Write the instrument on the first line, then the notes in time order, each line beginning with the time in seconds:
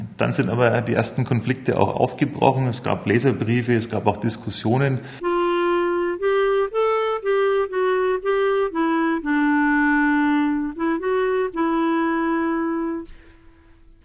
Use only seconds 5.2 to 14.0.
clarinet
5.20 F4
6.18 G4
6.71 A4
7.22 G4
7.68 F#4
8.22 G4
8.71 E4
9.22 D4
10.76 E4
10.98 F#4
11.53 E4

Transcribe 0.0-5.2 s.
Dann sind aber die ersten Konflikte auch aufgebrochen. Es gab Leserbriefe, es gab auch Diskussionen,